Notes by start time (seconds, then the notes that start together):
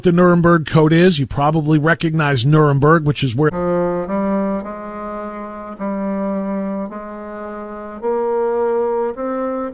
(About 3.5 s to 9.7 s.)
3.51 F3
4.07 G3
4.63 G#3
5.78 G3
6.89 G#3
8.01 A#3
9.15 C4